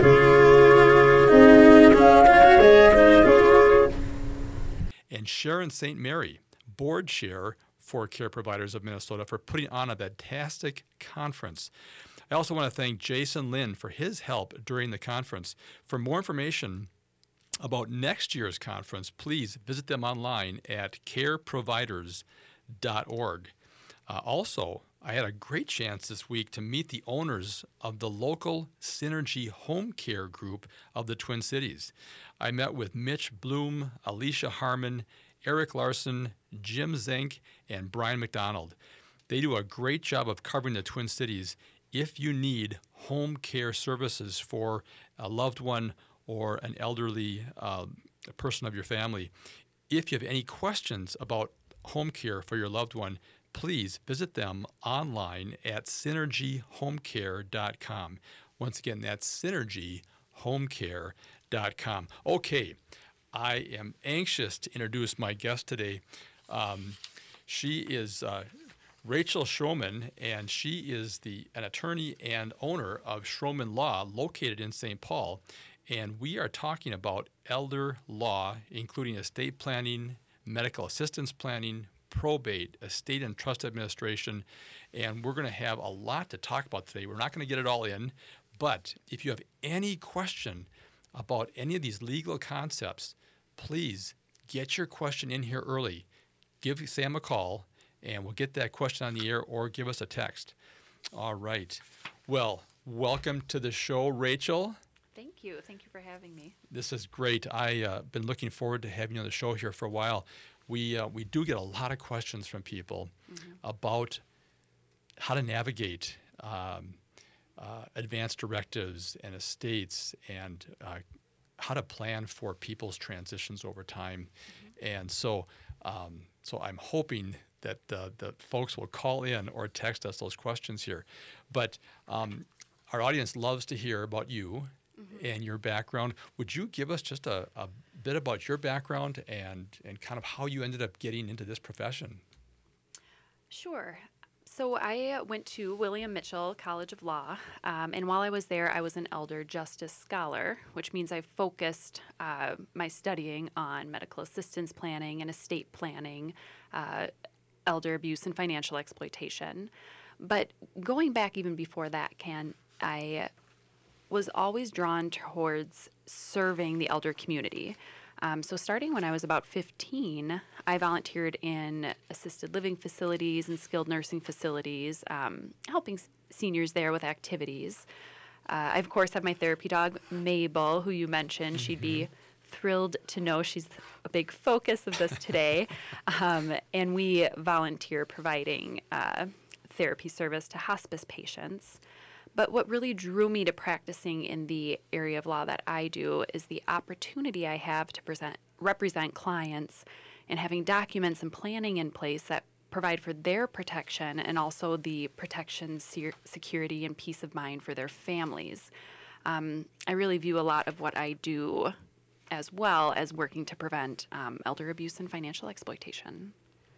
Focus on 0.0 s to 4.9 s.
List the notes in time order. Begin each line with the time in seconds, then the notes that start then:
0.00 C#3 F4 G#4 C#5
1.27 C4 D#4 D#5
1.93 C#4 F5
2.26 F4 C#5
2.43 F#4
2.57 G#3 G#4 D#5
2.93 D#4 C5
3.22 C#4 F4 G#4 C#5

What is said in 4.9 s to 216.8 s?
and Sharon St. Mary, board chair for Care Providers of Minnesota, for putting on a fantastic conference. I also want to thank Jason Lynn for his help during the conference. For more information, about next year's conference, please visit them online at careproviders.org. Uh, also, I had a great chance this week to meet the owners of the local Synergy Home Care Group of the Twin Cities. I met with Mitch Bloom, Alicia Harmon, Eric Larson, Jim Zink, and Brian McDonald. They do a great job of covering the Twin Cities if you need home care services for a loved one or an elderly uh, person of your family. If you have any questions about home care for your loved one, please visit them online at synergyhomecare.com. Once again, that's synergyhomecare.com. Okay, I am anxious to introduce my guest today. Um, she is uh, Rachel Schromen, and she is the an attorney and owner of Schromen Law, located in St. Paul. And we are talking about elder law, including estate planning, medical assistance planning, probate, estate and trust administration, and we're going to have a lot to talk about today. We're not going to get it all in, but if you have any question about any of these legal concepts, please get your question in here early. Give Sam a call, and we'll get that question on the air or give us a text. All right. Well, welcome to the show, Rachel. Thank you. Thank you for having me. This is great. I've uh, been looking forward to having you on the show here for a while we uh, we do get a lot of questions from people mm-hmm. about how to navigate um, uh, advanced directives and estates and uh, how to plan for people's transitions over time. Mm-hmm. And so, um, so I'm hoping that the, the folks will call in or text us those questions here. But um, our audience loves to hear about you mm-hmm. and your background. Would you give us just a, a bit about your background and, and kind of how you ended up getting into this profession. Sure. So I went to William Mitchell College of Law, um, and while I was there, I was an elder justice scholar, which means I focused uh, my studying on medical assistance planning and estate planning, uh, elder abuse and financial exploitation. But going back even before that, can I was always drawn towards serving the elder community. Um, so, starting when I was about 15, I volunteered in assisted living facilities and skilled nursing facilities, um, helping s- seniors there with activities. Uh, I, of course, have my therapy dog, Mabel, who you mentioned. Mm-hmm. She'd be mm-hmm. thrilled to know she's a big focus of this today. um, and we volunteer providing uh, therapy service to hospice patients. But what really drew me to practicing in the area of law that I do is the opportunity I have to present represent clients and having documents and planning in place that provide for their protection and also the protection, security, and peace of mind for their families. Um, I really view a lot of what I do as well as working to prevent um, elder abuse and financial exploitation.